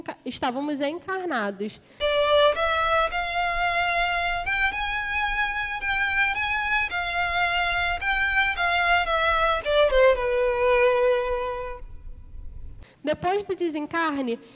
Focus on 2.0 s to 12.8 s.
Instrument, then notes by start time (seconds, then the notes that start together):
violin
2.00 D5
2.55 E5
3.11 F5
4.45 G5
4.72 G#5
5.80 G5
6.34 G#5
6.90 F5
8.01 G5
8.56 F5
9.06 E5
9.64 D5
9.90 C5
10.15 B4